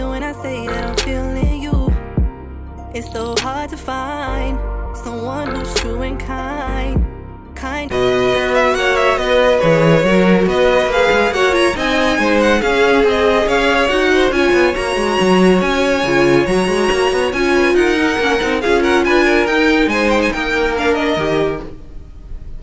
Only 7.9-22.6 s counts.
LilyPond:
<<
  \new Staff \with { instrumentName = "violin" } { \time 4/4 \tempo 4 = 140 dis''4. e''8 fis''8 e''8 dis''4 | cis''2 dis''4 f''4 | fis''8 ais''8 gis''4. fis''8 f''4 | dis''4 f''4 fis''4 gis''4 |
ais''2 gis''2 | ais''2 gis''4 fis''4~ | fis''4 f''8 fis''8 gis''4 g''4 | gis''8 g''16 gis''16 g''4 f''8 dis''4. | }
  \new Staff \with { instrumentName = "violin" } { \time 4/4 b'2 cis''4 b'4~ | b'4 ais'4 b'2 | cis''4 dis''4 c''4 gis'4~ | gis'4 cis''4. c''8 cis''4~ |
cis''1~ | cis''2~ cis''8 b'8 ais'4~ | ais'4 gis'8 ais'8 b'8 ais'4. | c''4 ais'2. | }
  \new Staff \with { instrumentName = "viola" } { \time 4/4 fis'1 | gis'4 fis'2 gis'4 | fis'8 f'8 dis'2 cis'4 | gis'2 fis'4 f'4 |
fis'2. f'4 | fis'2 f'4. dis'8 | cis'8 dis'8 f'2 dis'4~ | dis'2 d'4 g'4 | }
  \new Staff \with { instrumentName = "cello" } { \time 4/4 b,4 b4 ais4 b4 | e4 fis4 b4 ais8 gis8 | ais4 c'4 gis4 cis'4 | c'4 cis'4 dis'4 cis'8 b8 |
ais8 gis8 fis4 cis'4 cis4 | fis8 gis8 ais8 b8 cis'4 dis'4 | ais8 c'8 cis'4 d'4 dis'4 | gis4 ais2 dis4 | }
>>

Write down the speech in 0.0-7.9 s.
when I say that I'm feeling you. It's so hard to find someone who's true and kind. Kind